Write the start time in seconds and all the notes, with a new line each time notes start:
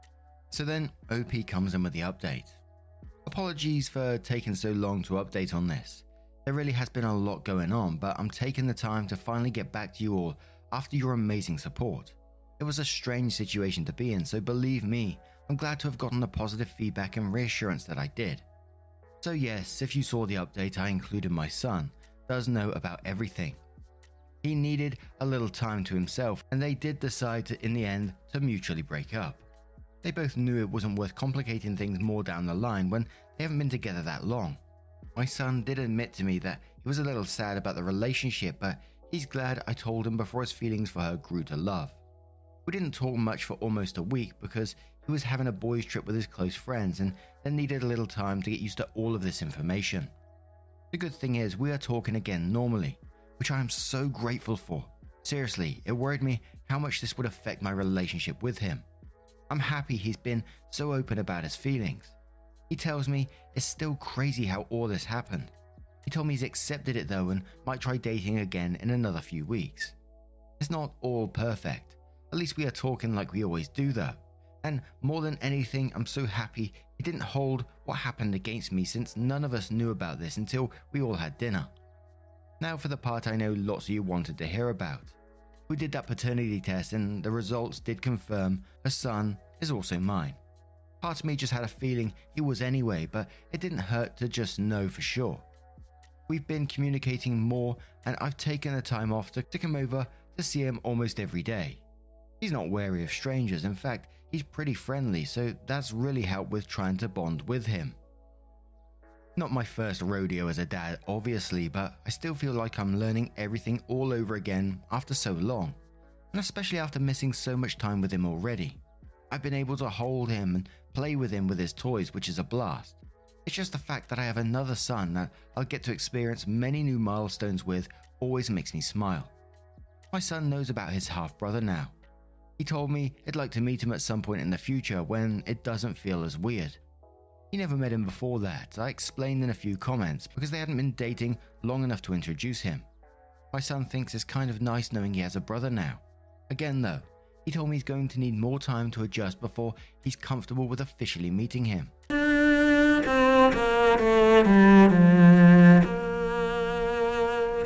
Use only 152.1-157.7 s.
152.10 D4
153.06 C4
153.53 A#3
153.99 A3
154.45 G3
154.89 F3
155.84 A#3